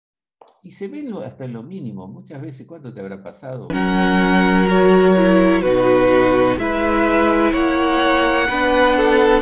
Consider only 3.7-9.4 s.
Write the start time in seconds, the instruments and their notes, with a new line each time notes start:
3.70 cello F#3, viola C#4, violin A#4 F#5
4.66 viola F#4, violin C#5
5.16 viola E4
5.61 cello B2, viola D#4, violin F#4 B4
6.57 cello G#3, viola E4, violin B4 E5
7.52 cello A#3, violin C#5 F#5
8.48 cello B3, viola D4, violin B4
8.96 violin A4